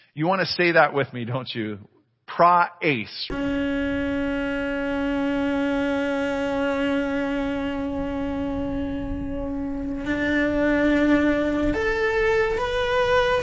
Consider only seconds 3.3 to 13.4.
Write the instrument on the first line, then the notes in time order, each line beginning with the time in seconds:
cello
3.30 C#4
10.05 D4
11.74 A4
12.58 B4